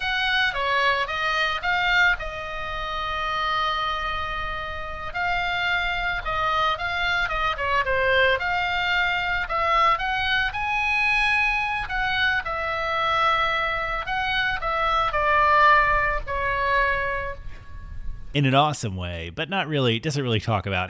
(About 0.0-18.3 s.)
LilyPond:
\new Staff \with { instrumentName = "oboe" } { \time 4/4 \tempo 4 = 111 fis''4 cis''4 dis''4 f''4 | dis''1~ | dis''4. f''2 dis''8~ | dis''8 f''4 dis''8 cis''8 c''4 f''8~ |
f''4. e''4 fis''4 gis''8~ | gis''2 fis''4 e''4~ | e''2 fis''4 e''4 | d''2 cis''2 | }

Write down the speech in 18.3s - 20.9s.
in an awesome way, but not really doesn't really talk about